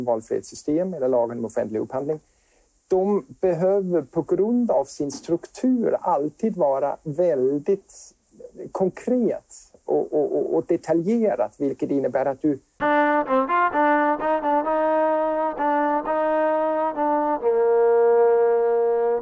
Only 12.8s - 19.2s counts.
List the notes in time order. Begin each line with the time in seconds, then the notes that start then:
12.80 D4
13.26 C4
13.48 F4
13.72 D4
14.20 D#4
14.42 D4
14.64 D#4
15.58 D4
16.05 D#4
16.94 D4
17.40 A#3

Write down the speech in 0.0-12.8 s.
om valfrihetssystem eller lagen om offentlig upphandling. De behöver på grund av sin struktur alltid vara väldigt konkret och, och, och detaljerat, vilket innebär att du,